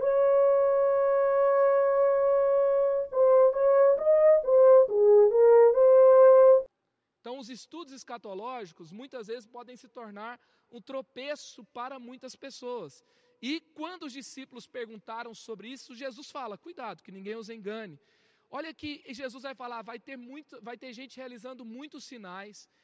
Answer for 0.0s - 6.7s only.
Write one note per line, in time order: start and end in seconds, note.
0.00 3.09 C#5
3.11 3.53 C5
3.53 3.97 C#5
3.97 4.42 D#5
4.43 4.87 C5
4.88 5.30 G#4
5.30 5.73 A#4
5.73 6.61 C5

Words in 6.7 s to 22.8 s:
Então, os estudos escatológicos muitas vezes podem se tornar um tropeço para muitas pessoas. E quando os discípulos perguntaram sobre isso, Jesus fala: cuidado, que ninguém os engane. Olha que Jesus vai falar, vai ter, muito, vai ter gente realizando muitos sinais